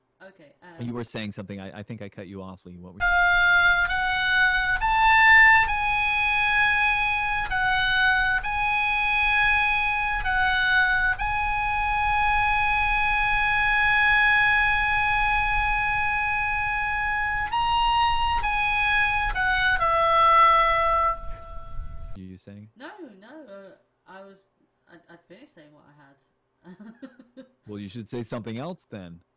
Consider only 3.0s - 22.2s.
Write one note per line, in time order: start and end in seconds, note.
3.00 3.88 F5
3.88 4.79 F#5
4.80 5.67 A5
5.67 7.49 G#5
7.50 8.40 F#5
8.43 10.24 G#5
10.24 11.14 F#5
11.18 17.51 G#5
17.51 18.42 A#5
18.43 19.33 G#5
19.34 19.79 F#5
19.79 21.15 E5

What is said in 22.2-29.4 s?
you saying No, no. Uh, I was. I'd, I'd finished saying what I had. well you should say something else then